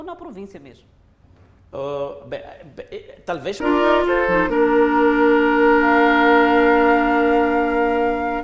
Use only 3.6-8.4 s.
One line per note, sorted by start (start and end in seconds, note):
3.60 3.82 D4
3.60 4.28 F4
3.60 4.04 A#4
3.60 4.05 D5
3.82 4.04 D#4
4.06 4.27 F4
4.06 4.49 A4
4.06 4.50 C5
4.28 4.48 F3
4.28 4.48 D#4
4.48 8.42 A#3
4.48 8.43 D4
4.48 8.43 A#4
4.48 5.80 A#4
5.80 8.43 F5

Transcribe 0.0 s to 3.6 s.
na província mesmo? Uh, bem, bem, talvez